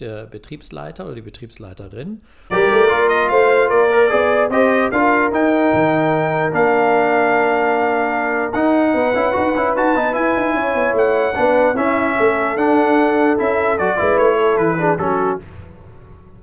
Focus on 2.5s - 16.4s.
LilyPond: <<
  \new Staff \with { instrumentName = "trumpet" } { \time 4/4 \tempo 4 = 149 d''4. dis''8 f''4 d''4~ | d''4 dis''4 f''4 g''4~ | g''2 f''2~ | f''2. fis''4~ |
fis''2 a''4 gis''4~ | gis''4 fis''2 e''4~ | e''4 fis''2 e''4 | d''4 cis''4 b'4 a'4 | }
  \new Staff \with { instrumentName = "horn" } { \time 4/4 ais'2 c''4 ais'4 | d''4 c''4 ais'2~ | ais'1~ | ais'1 |
b'1 | cis''2 b'4 e'4 | a'1~ | a'8 b'4 a'4 gis'8 fis'4 | }
  \new Staff \with { instrumentName = "trombone" } { \time 4/4 g'4 f'2~ f'8 ais'8 | gis'4 g'4 f'4 dis'4~ | dis'2 d'2~ | d'2. dis'4~ |
dis'8 e'8 fis'8 e'8 fis'8 dis'8 e'4~ | e'2 d'4 cis'4~ | cis'4 d'2 e'4 | fis'8 e'2 d'8 cis'4 | }
  \new Staff \with { instrumentName = "tuba" } { \time 4/4 g8 a8 ais4 a4 ais4 | b4 c'4 d'4 dis'4 | dis2 ais2~ | ais2. dis'4 |
b8 cis'8 dis'8 cis'8 dis'8 b8 e'8 dis'8 | cis'8 b8 a4 b4 cis'4 | a4 d'2 cis'4 | fis8 gis8 a4 e4 fis4 | }
>>